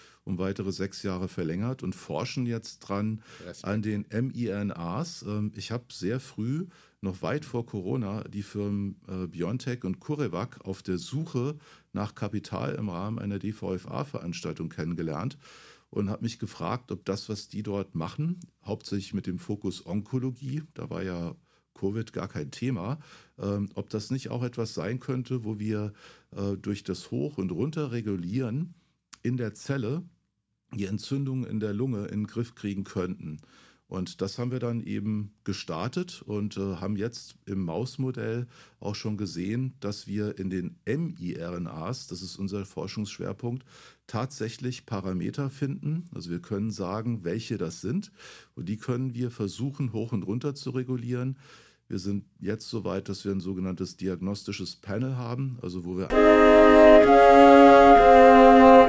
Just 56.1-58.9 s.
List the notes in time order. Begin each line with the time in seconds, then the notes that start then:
56.10 C4 D#4 G#4 D#5
57.03 C#4 F5
57.95 C4